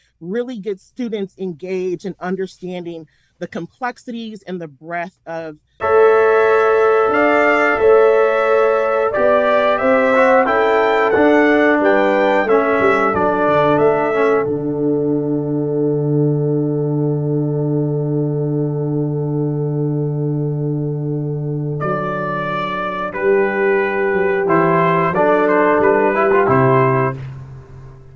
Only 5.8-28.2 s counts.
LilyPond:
<<
  \new Staff \with { instrumentName = "trumpet" } { \time 4/4 \tempo 4 = 90 e''2 f''4 e''4~ | e''4 d''4 e''4 g''4 | fis''4 g''4 e''4 d''4 | e''4 fis''2.~ |
fis''1~ | fis''1 | d''2 b'2 | c''4 d''8 c''8 b'4 c''4 | }
  \new Staff \with { instrumentName = "horn" } { \time 4/4 cis''2 d''4 cis''4~ | cis''4 d''4 c''4 a'4~ | a'4 b'4 a'2~ | a'1~ |
a'1~ | a'1~ | a'2 g'2~ | g'4 a'4. g'4. | }
  \new Staff \with { instrumentName = "trombone" } { \time 4/4 a'1~ | a'4 g'4. fis'8 e'4 | d'2 cis'4 d'4~ | d'8 cis'8 d'2.~ |
d'1~ | d'1~ | d'1 | e'4 d'4. e'16 f'16 e'4 | }
  \new Staff \with { instrumentName = "tuba" } { \time 4/4 a2 d'4 a4~ | a4 b4 c'4 cis'4 | d'4 g4 a8 g8 fis8 d8 | a4 d2.~ |
d1~ | d1 | fis2 g4. fis8 | e4 fis4 g4 c4 | }
>>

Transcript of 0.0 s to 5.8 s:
really get students engaged in understanding the complexities and the breadth of